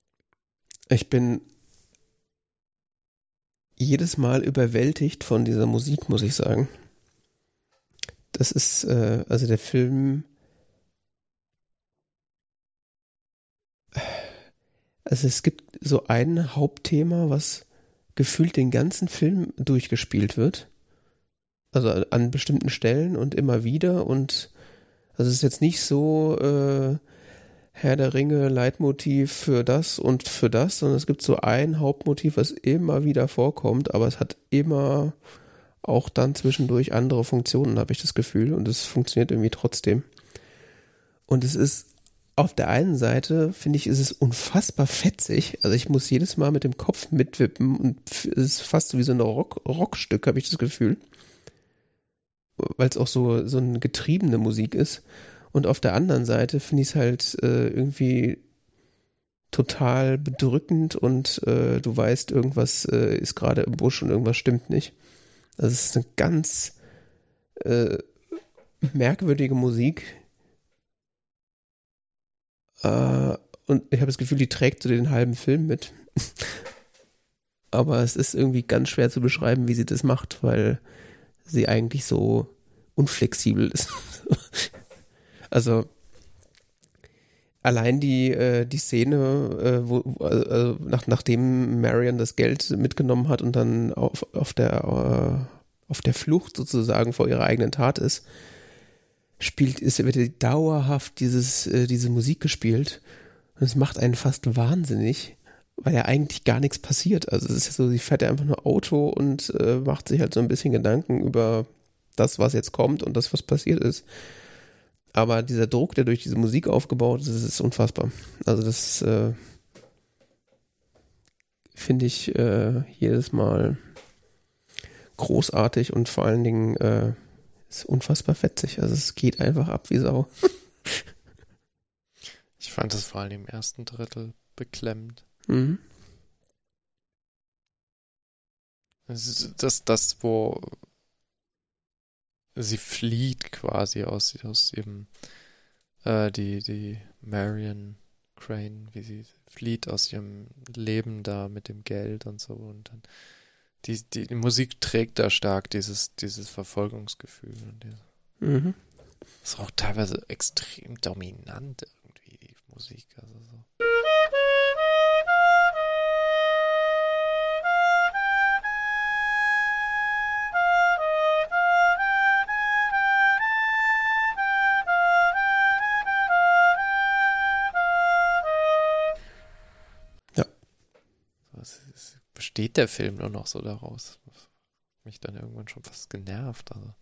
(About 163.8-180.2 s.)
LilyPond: \new Staff \with { instrumentName = "clarinet" } { \time 4/4 \tempo 4 = 125 ais'8 dis''8 cis''4 dis''4 f''4 | dis''1 | f''4 g''4 gis''2~ | gis''2 f''4 dis''4 |
f''4 g''4 gis''4 g''4 | a''2 g''4 f''4 | g''4 gis''8 g''8 f''4 g''4~ | g''4 f''4. dis''4. | }